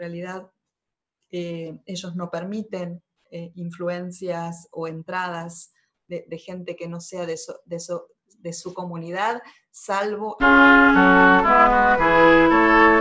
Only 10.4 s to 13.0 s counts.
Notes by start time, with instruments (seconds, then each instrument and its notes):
10.40 bassoon C#3, clarinet C#4, oboe F4, flute G#4
10.94 bassoon F#3, oboe F#4, flute A4
11.43 bassoon G#3, clarinet B3, oboe E4, flute B4
11.71 oboe F#4
11.97 bassoon E3, clarinet E4, oboe G#4
12.49 bassoon A3, oboe A4, flute C#5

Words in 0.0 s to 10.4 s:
realidad eh, ellos no permiten eh, influencias o entradas de, gente que no sea de, su comunidad, salvo